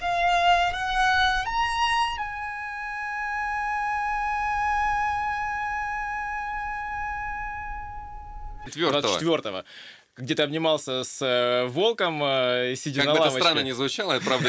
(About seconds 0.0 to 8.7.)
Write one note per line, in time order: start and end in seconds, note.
0.00 0.72 F5
0.72 1.45 F#5
1.45 2.18 A#5
2.18 8.66 G#5